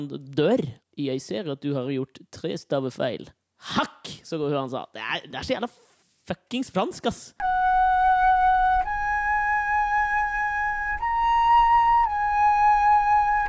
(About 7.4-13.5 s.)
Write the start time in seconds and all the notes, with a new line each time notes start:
7.40 F#5
8.84 G#5
10.99 A#5
12.05 G#5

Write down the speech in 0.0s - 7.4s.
dør. Jeg ser at du har gjort tre stavefeil. Hakk! Så går hun og han sa. Det er, det er så jævla fuckings fransk, ass!